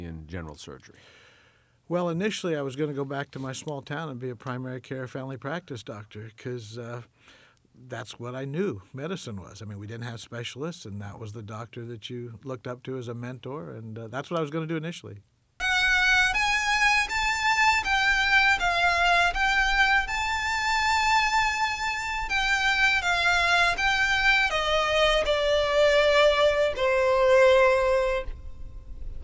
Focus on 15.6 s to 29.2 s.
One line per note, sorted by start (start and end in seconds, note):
15.60 16.33 F#5
16.33 17.07 G#5
17.09 17.83 A5
17.84 18.58 G5
18.59 19.33 F5
19.34 20.07 G5
20.07 22.29 A5
22.29 23.01 G5
23.01 23.75 F5
23.77 24.50 G5
24.50 25.24 D#5
25.25 26.73 D5
26.76 28.24 C5